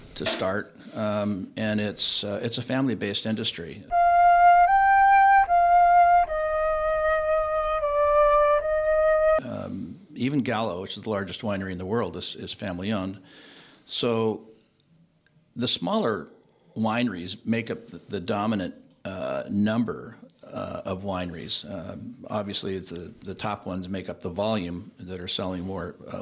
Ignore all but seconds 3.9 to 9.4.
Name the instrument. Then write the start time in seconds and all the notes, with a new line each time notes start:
flute
3.90 F5
4.66 G5
5.47 F5
6.26 D#5
7.81 D5
8.60 D#5